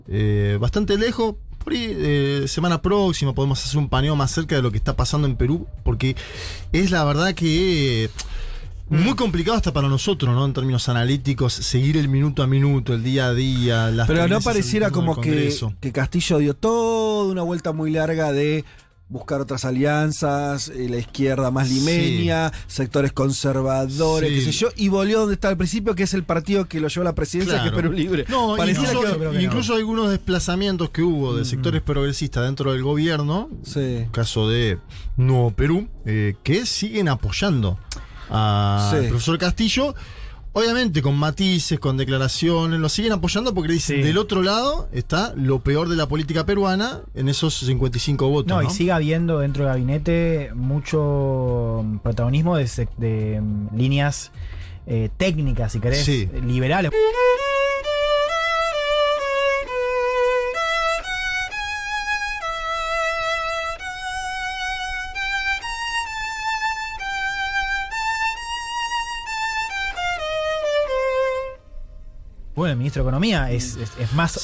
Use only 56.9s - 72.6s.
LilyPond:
\new Staff \with { instrumentName = "violin" } { \time 4/4 \tempo 4 = 131 a'8 b'8 cis''4 d''4 e''4 | d''4 cis''4 b'2 | e''4 fis''4 gis''2 | e''2. fis''4~ |
fis''2 g''4 ais''4 | a''2 g''2 | a''4 ais''2 a''4 | g''8 f''8 dis''4 d''8 c''4. | }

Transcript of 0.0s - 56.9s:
eh, bastante lejos. Eh, semana próxima podemos hacer un paneo más cerca de lo que está pasando en Perú, porque es la verdad que eh, muy complicado hasta para nosotros, ¿no? En términos analíticos, seguir el minuto a minuto, el día a día. Las Pero no pareciera como que, que Castillo dio toda una vuelta muy larga de buscar otras alianzas, eh, la izquierda más limeña, sectores conservadores, Sí. qué sé yo, y volvió donde estaba al principio, que es el partido que lo llevó a la presidencia, Claro. que es Perú Libre. No, incluso, que- incluso algunos desplazamientos que hubo de sectores progresistas dentro del gobierno, caso de Nuevo Perú, eh, que siguen apoyando al Sí. profesor Castillo. Obviamente con matices, con declaraciones, lo siguen apoyando porque dicen, del otro lado está lo peor de la política peruana en esos 55 votos. No, No, y sigue habiendo dentro del gabinete mucho protagonismo de, de, mm, líneas eh, técnicas, si querés, Sí. liberales.